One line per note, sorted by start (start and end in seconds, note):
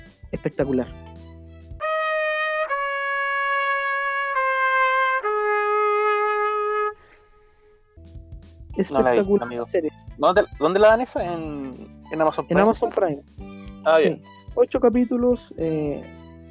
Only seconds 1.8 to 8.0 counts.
1.80 2.66 D#5
2.68 4.34 C#5
4.34 5.20 C5
5.23 6.94 G#4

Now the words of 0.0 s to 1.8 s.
espectacular.